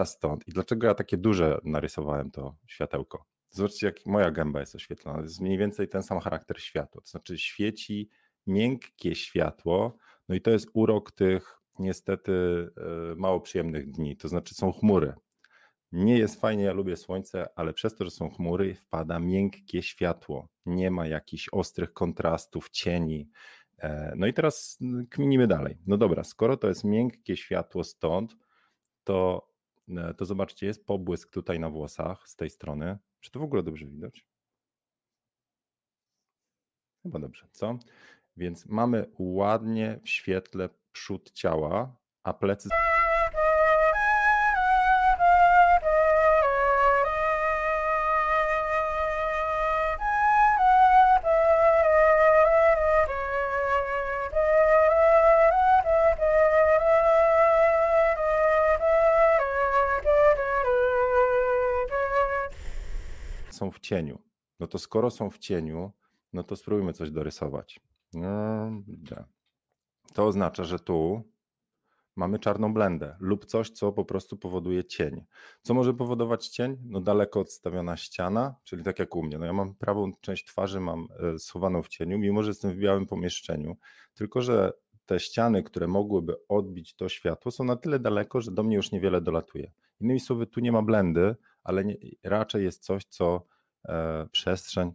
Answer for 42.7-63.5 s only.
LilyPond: \new Staff \with { instrumentName = "flute" } { \time 4/4 \tempo 4 = 97 e''4 dis''4 gis''4 fis''4 | f''4 dis''4 cis''4 dis''4~ | dis''2.~ dis''8. gis''16~ | gis''8. fis''4 e''4 dis''4 e''16~ |
e''16 dis''8 cis''2 dis''4 e''16~ | e''8. fis''8 e''8 dis''4 e''4~ e''16~ | e''4 dis''4 e''4 cis''4 | d''8 cis''8 b'2 cis''4 | }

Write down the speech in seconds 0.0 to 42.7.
stąd. I dlaczego ja takie duże narysowałem to światełko? Zobaczcie, jak moja gęba jest oświetlona. To jest mniej więcej ten sam charakter światła. To znaczy, świeci miękkie światło, no i to jest urok tych niestety e, mało przyjemnych dni. To znaczy, są chmury. Nie jest fajnie, ja lubię słońce, ale przez to, że są chmury, wpada miękkie światło. Nie ma jakichś ostrych kontrastów, cieni. E, no i teraz kminimy dalej. No dobra, skoro to jest miękkie światło stąd, to to zobaczcie, jest pobłysk tutaj na włosach z tej strony. Czy to w ogóle dobrze widać? Chyba dobrze, co? Więc mamy ładnie w świetle przód ciała, a plecy